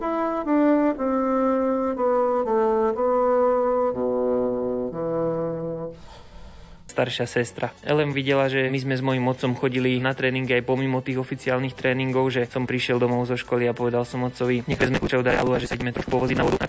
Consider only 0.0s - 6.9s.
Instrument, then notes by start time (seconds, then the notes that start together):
bassoon
0.00 E4
0.45 D4
0.97 C4
1.95 B3
2.44 A3
2.94 B3
3.92 B2
4.91 E3